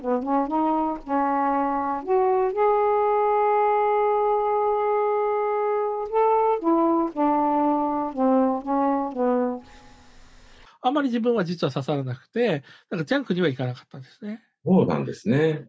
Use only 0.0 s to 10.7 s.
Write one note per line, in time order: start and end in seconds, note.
0.00 0.22 B3
0.22 0.47 C#4
0.47 0.98 D#4
1.03 2.03 C#4
2.03 2.52 F#4
2.52 6.08 G#4
6.09 6.58 A4
6.58 7.09 E4
7.12 8.13 D4
8.13 8.61 C4
8.61 9.12 C#4
9.12 9.63 B3